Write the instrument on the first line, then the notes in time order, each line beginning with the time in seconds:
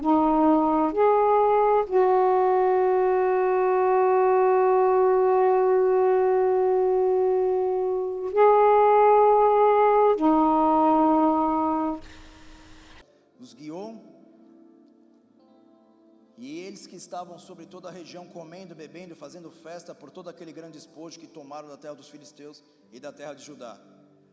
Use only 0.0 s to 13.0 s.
saxophone
0.00 D#4
0.92 G#4
1.86 F#4
8.32 G#4
10.15 D#4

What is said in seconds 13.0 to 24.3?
os guiou e eles que estavam sobre toda a região, comendo, bebendo, fazendo festa por todo aquele grande esposo que tomaram da terra dos filisteus e da terra de Judá.